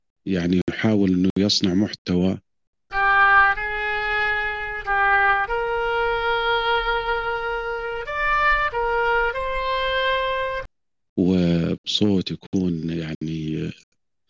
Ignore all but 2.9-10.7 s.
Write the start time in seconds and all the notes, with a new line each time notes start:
2.91 G4
3.55 G#4
4.85 G4
5.47 A#4
8.06 D5
8.72 A#4
9.33 C5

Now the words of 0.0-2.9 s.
يعني يحاول أنه يصنع محتوى